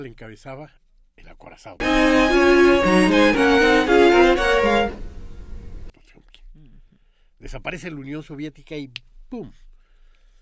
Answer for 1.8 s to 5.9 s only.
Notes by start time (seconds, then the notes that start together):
1.80 C4 D#4 D#5 G#5
2.28 C#4 F4 C#5
2.83 F#3 D#4 A#5
3.07 G#3 C5 G#5
3.32 A#3 C#4 A#4 F#5
3.60 C4 D#4
3.86 C#4 F4 G#4 F5
4.11 C4 A#4
4.23 C5
4.35 A#3 A#4 C#5 F#5
4.62 G#3 F5